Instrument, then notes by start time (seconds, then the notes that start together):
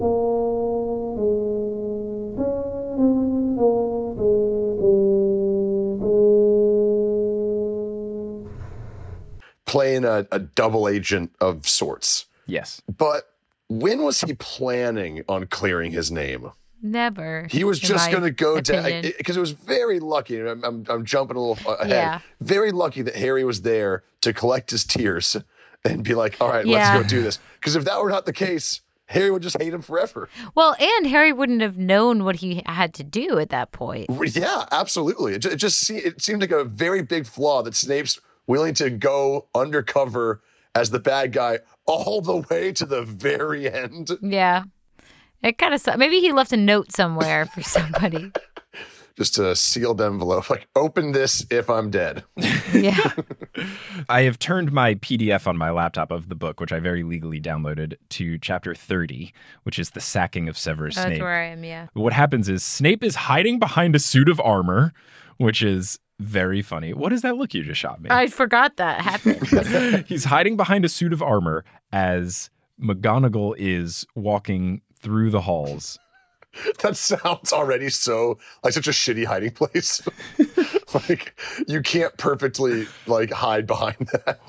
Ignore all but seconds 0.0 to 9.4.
tuba
0.00 A#3
1.16 G#3
2.37 C#4
2.97 C4
3.56 A#3
4.17 G#3
4.79 G3
6.01 G#3